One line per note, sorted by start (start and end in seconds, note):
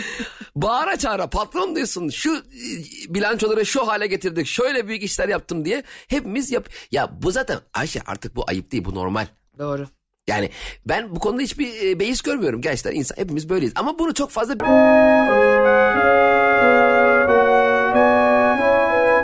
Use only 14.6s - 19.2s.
14.60 15.27 C4
14.60 15.26 D#4
14.60 15.26 D#5
14.60 15.62 G#5
15.26 15.93 G#3
15.26 17.26 G#4
15.26 15.92 C5
15.63 15.96 F#5
15.94 16.59 C#4
15.94 17.91 C#5
15.94 17.28 F5
16.60 17.26 B3
17.27 17.92 A#3
17.27 18.58 F#4
17.27 17.94 F#5
17.91 18.54 B3
17.91 18.57 D5
17.91 19.23 G#5
18.54 19.20 C#4
18.54 19.23 E4
18.54 18.90 C#5
18.90 19.23 B4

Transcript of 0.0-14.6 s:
Bağıra çağıra patron diyorsun şu e, bilançoları şu hale getirdik şöyle büyük işler yaptım diye hepimiz yap. Ya bu zaten Ayşe artık bu ayıp değil bu normal. Doğru. Yani ben bu konuda hiçbir e, beis görmüyorum gerçekten insan hepimiz böyleyiz ama bunu çok fazla